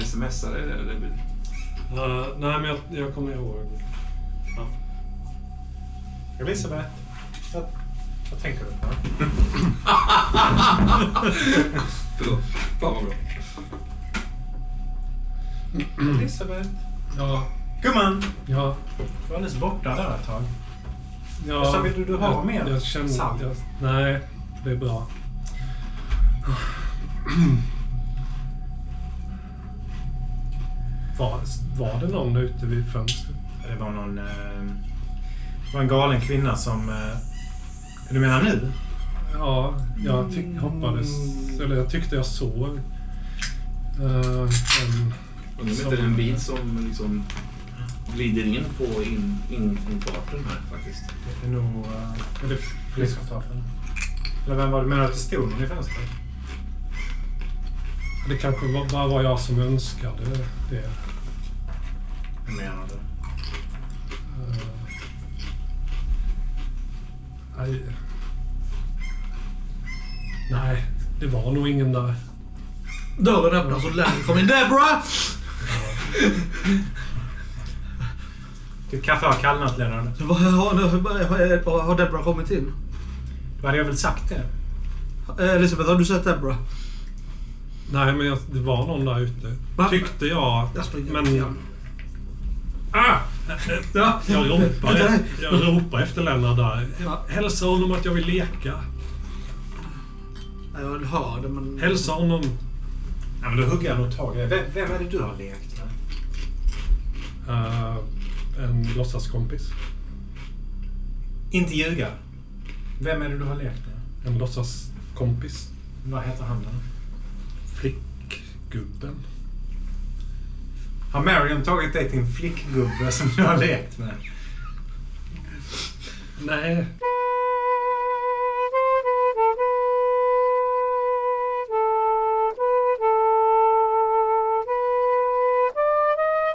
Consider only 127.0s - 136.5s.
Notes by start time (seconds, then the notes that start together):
127.01 B4
128.71 C5
129.02 B4
129.34 A4
129.56 B4
131.68 A4
132.56 B4
132.98 A4
134.65 B4
135.74 D5
136.15 D#5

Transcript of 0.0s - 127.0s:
smsa det eller? Uh, nej, men jag, jag kommer ihåg. Elisabeth, vad, vad tänker du på? Förlåt. Fan vad bra. Elisabeth? Ja, Gumman! ja, Du var alldeles borta där ett tag. ja. Så vill du- du ha jag, mer Jag känner, salt? jag, nej, det är bra. Var, var det någon ute vid fönstret? Det var någon... Eh, det var en galen kvinna som... Eh, du menar nu? Ja, jag tyck, hoppades... Eller jag tyckte jag såg... eh, en, Undrar om inte det är en bil som liksom glider in på in, in, infarten här faktiskt. Det är nog... Eh, är det Poliskonstapeln. Eller vem var det? Menar du att det stod någon i fönstret? Det kanske var, bara var jag som önskade det. Hur menar du? Eh, nej. Nej, det var nog ingen där. Dörren öppnas och Lenny kommer in. Deborah! Ditt kaffe har kallnat Lennart. Vad Har, har, har Deborah kommit in? Då hade jag väl sagt det? Eh, Elisabeth, har du sett Deborah? Nej, men jag, det var någon där ute. Va? Tyckte jag. Jag springer Men- igen. Ah! Ja, jag ropar, jag ropar efter Lennart där. Ja. Hälsa honom att jag vill leka. Jag hör det men... Hälsa honom. Ja, men då hugger jag nog tag i det. Vem, vem är det du har lekt eh, en låtsaskompis. Inte ljuga. Vem är det du har lekt med? En låtsaskompis. Vad heter han då? Flickgubben. Har Marion tagit dig till en flickgubbe som du har lekt med? Nej,